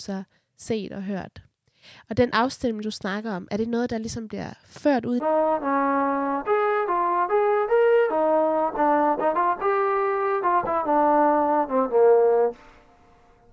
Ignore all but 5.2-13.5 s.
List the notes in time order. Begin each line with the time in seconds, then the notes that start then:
5.20 D#4
5.61 C#4
6.46 G#4
6.87 F4
7.29 G#4
7.68 A#4
8.10 D#4
8.76 D4
9.19 D#4
9.35 F4
9.60 G4
10.42 F4
10.66 E4
10.85 D4
11.68 C4
11.89 A#3